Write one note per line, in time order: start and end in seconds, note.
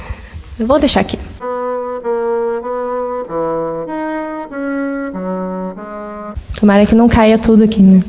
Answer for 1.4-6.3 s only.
1.40 2.00 B3
2.03 2.61 A#3
2.61 3.23 B3
3.28 3.86 E3
3.86 4.48 D#4
4.50 5.12 C#4
5.13 5.75 F#3
5.75 6.35 G#3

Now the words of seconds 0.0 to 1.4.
Eu vou deixar aqui.